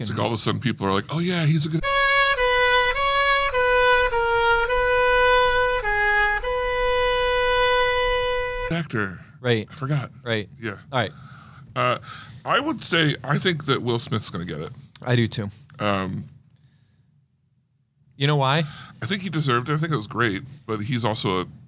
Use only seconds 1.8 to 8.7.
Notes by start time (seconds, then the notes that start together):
1.82 C#5
2.36 B4
2.94 C#5
3.52 B4
4.11 A#4
4.67 B4
5.82 G#4
6.43 B4